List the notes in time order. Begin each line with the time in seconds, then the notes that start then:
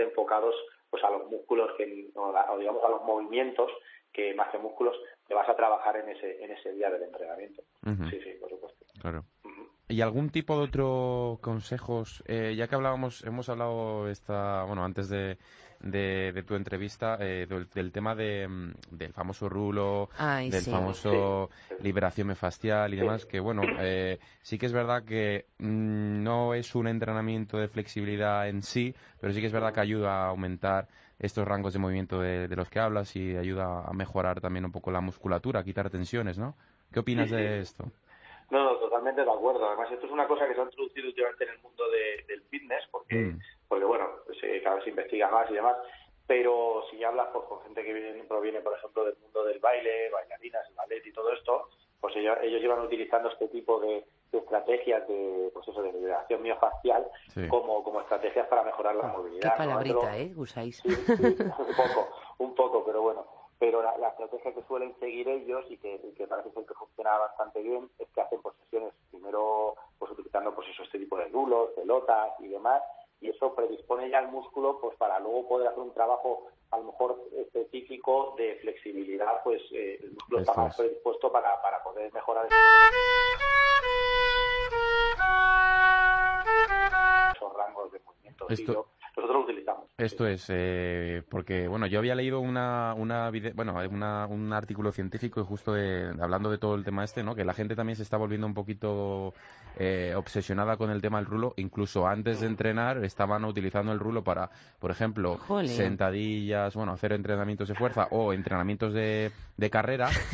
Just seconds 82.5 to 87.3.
82.50 A4
82.91 B4
83.39 C#5
83.82 B4
84.71 A#4
85.18 F#4
86.45 A4
86.68 G4
86.90 F#4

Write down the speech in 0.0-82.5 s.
enfocados pues a los músculos que, o, digamos a los movimientos que más que músculos que vas a trabajar en ese en ese día del entrenamiento. Sí, sí, por supuesto. Claro. ¿Y algún tipo de otro consejos? Eh, ya que hablábamos, hemos hablado esta, bueno, antes de, de, tu entrevista eh, del, tema de, mm, del famoso rulo, del famoso liberación mefacial y demás, que bueno, eh, sí que es verdad que mm, no es un entrenamiento de flexibilidad en sí, pero sí que es verdad que ayuda a aumentar estos rangos de movimiento de, de los que hablas y ayuda a mejorar también un poco la musculatura, a quitar tensiones, ¿no? ¿Qué opinas de esto? No, no, totalmente de acuerdo. Además, esto es una cosa que se ha introducido últimamente en el mundo del fitness, porque, mm. porque bueno, pues, eh, cada vez se investiga más y demás. Pero si hablas pues, con gente que viene, proviene, por ejemplo, del mundo del baile, bailarinas, el ballet y todo esto, pues ellos, ellos llevan utilizando este tipo de, estrategias de pues eso de liberación miofacial como, como estrategias para mejorar la movilidad. Qué palabrita, ¿eh? Usáis. un poco, un poco, pero bueno pero la, estrategia que suelen seguir ellos y que, parece ser que funciona bastante bien es que hacen pues, sesiones primero pues utilizando pues eso este tipo de rulos, pelotas y demás y eso predispone ya al músculo pues para luego poder hacer un trabajo a lo mejor específico de flexibilidad pues eh, el músculo está más predispuesto para, para poder mejorar